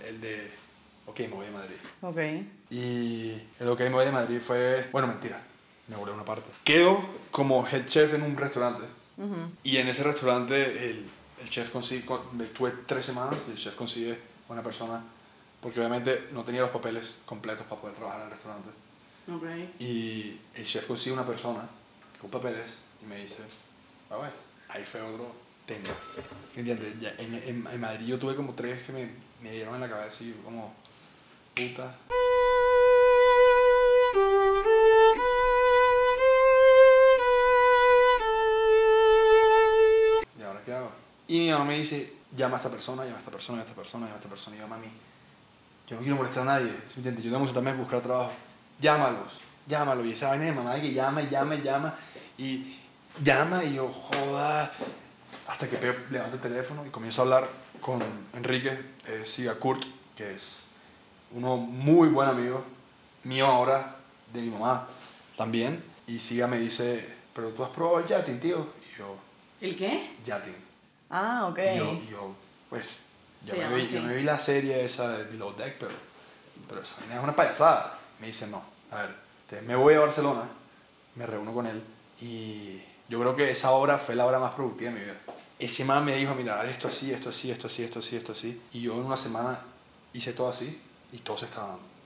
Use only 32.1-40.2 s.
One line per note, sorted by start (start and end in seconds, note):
32.10 34.13 B4
34.13 34.64 G4
34.64 35.15 A4
35.16 36.17 B4
36.17 37.18 C5
37.18 38.19 B4
38.19 40.22 A4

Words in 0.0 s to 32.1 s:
el de, ok, me voy de Madrid. Ok. Y el ok, me voy de Madrid fue, bueno, mentira, me volé una parte. Quedo como head chef en un restaurante Ujú. y en ese restaurante el, el chef consigue, con- me tuve tres semanas y el chef consigue una persona, porque obviamente no tenía los papeles completos para poder trabajar en el restaurante. Ok. Y el chef consigue una persona con papeles y me dice, ah, bueno, ahí fue otro tema. ¿Me entiendes? Ya en, en, en Madrid yo tuve como tres que me, me dieron en la cabeza y como, puta,